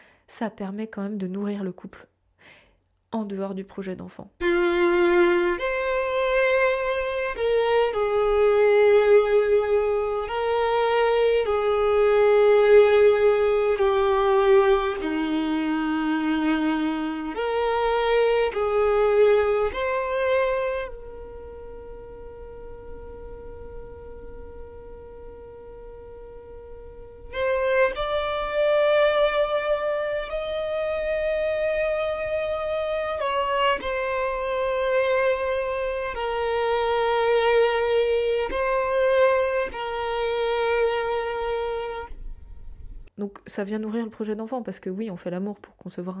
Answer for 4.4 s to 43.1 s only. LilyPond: \new Staff \with { instrumentName = "violin" } { \time 4/4 \tempo 4 = 51 f'4 c''4. ais'8 gis'4~ | gis'4 ais'4 gis'2 | g'4 dis'2 ais'4 | gis'4 c''4 ais'2~ |
ais'2.~ ais'8 c''8 | d''2 dis''2~ | dis''8 cis''8 c''2 ais'4~ | ais'4 c''4 ais'2 | }